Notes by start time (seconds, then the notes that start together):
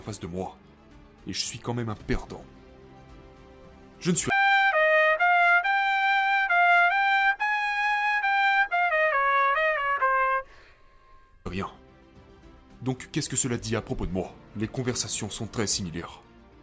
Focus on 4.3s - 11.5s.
4.30 G5
4.72 D#5
5.19 F5
5.63 G5
6.49 F5
6.90 G5
7.39 G#5
8.22 G5
8.71 F5
8.90 D#5
9.11 C#5
9.55 D#5
9.76 C#5
10.01 C5